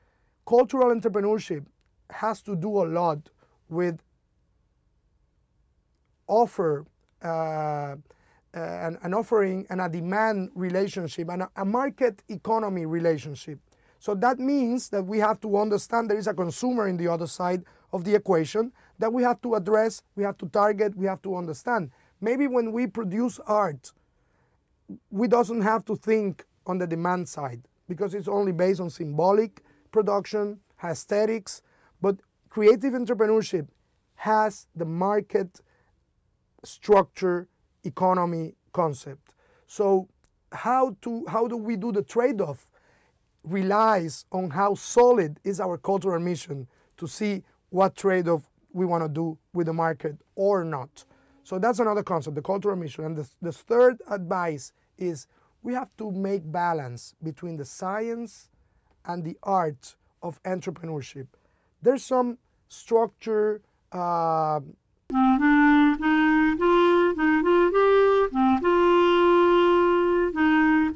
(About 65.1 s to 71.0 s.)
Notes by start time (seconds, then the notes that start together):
65.10 C4
65.38 D4
65.98 D#4
66.57 F4
67.14 D#4
67.42 F4
67.71 G4
68.30 C4
68.61 F4
70.32 D#4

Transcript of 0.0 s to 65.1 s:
Cultural entrepreneurship has to do a lot with offer uh, uh, an, an, offering and a demand relationship and a, a market economy relationship. So that means that we have to understand there is a consumer in the other side of the equation that we have to address, we have to target, we have to understand. Maybe when we produce art, we doesn't have to think on the demand side because it's only based on symbolic production, aesthetics, but creative entrepreneurship has the market structure economy concept. So how to how do we do the trade-off relies on how solid is our cultural mission to see what trade-off we want to do with the market or not. So that's another concept, the cultural mission. And the, the third advice is we have to make balance between the science and the art of entrepreneurship. There's some structure, uh,